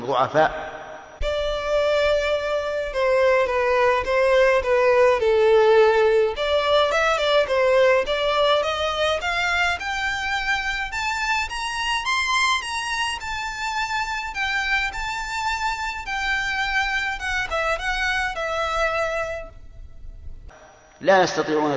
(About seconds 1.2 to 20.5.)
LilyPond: \new Staff \with { instrumentName = "violin" } { \time 4/4 \tempo 4 = 105 d''2. c''4 | b'4 c''4 b'4 a'4~ | a'4 d''4 e''8 d''8 c''4 | d''4 dis''4 f''4 g''4~ |
g''4 a''4 ais''4 c'''4 | ais''4 a''2 g''4 | a''2 g''2 | fis''8 e''8 fis''4 e''2 | }